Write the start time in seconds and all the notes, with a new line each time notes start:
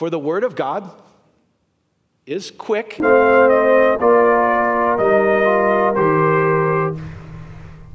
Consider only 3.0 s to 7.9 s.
3.00 A3 C4 C5 F5
3.48 D#5
3.99 A#3 F4 A#4 D5
4.97 G3 D#4 D#5
5.44 F4
5.94 D#3 G4 C5